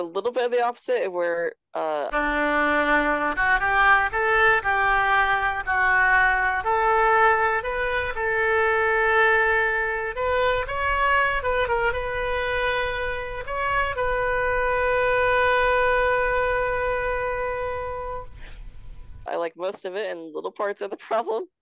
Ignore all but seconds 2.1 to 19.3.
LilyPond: \new Staff \with { instrumentName = "oboe" } { \time 4/4 \tempo 4 = 119 d'2~ d'8 fis'8 g'4 | a'4 g'2 fis'4~ | fis'4 a'2 b'4 | a'1 |
b'4 cis''4. b'8 ais'8 b'8~ | b'2~ b'8 cis''4 b'8~ | b'1~ | b'1 | }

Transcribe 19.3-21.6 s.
I like most of it and little parts of the problem.